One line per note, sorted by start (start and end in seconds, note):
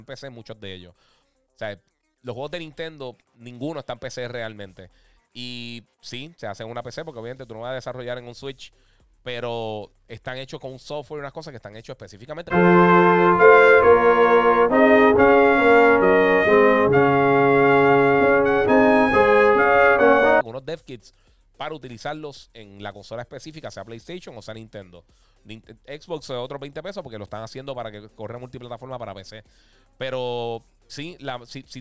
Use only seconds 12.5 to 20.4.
12.50 13.38 F3
12.50 14.69 F4
12.50 13.40 A4
12.50 13.37 C5
13.38 13.82 A3
13.38 13.82 C5
13.38 13.82 F5
13.82 14.69 A#3
13.82 14.71 A#4
13.82 14.70 C#5
14.69 15.14 C4
14.69 15.14 D#4
14.69 15.57 G#4
14.69 15.16 D#5
15.16 16.47 C#4
15.16 15.58 C#4
15.16 16.01 F5
15.57 16.00 A#3
15.57 16.46 A#4
16.00 16.44 F#3
16.00 16.89 D#5
16.45 16.86 G#3
16.45 16.91 C4
16.45 19.12 G#4
16.86 18.19 C#3
16.86 18.66 C#4
16.86 18.44 F5
18.20 18.64 C#4
18.44 18.67 F#5
18.66 19.12 C4
18.66 19.10 D#4
18.66 19.55 G#5
19.12 19.54 G#3
19.12 19.99 G#4
19.12 19.56 C5
19.54 19.98 C#4
19.54 20.41 C#5
19.54 19.98 F5
19.98 20.41 A#3
19.98 20.22 C#4
19.98 20.41 F#5
20.23 20.41 D#4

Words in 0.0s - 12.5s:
en PC, muchos de ellos. O sea, los juegos de Nintendo, ninguno está en PC realmente. Y sí, se hacen en una PC, porque obviamente tú no vas a desarrollar en un Switch, pero están hechos con un software y unas cosas que están hechos específicamente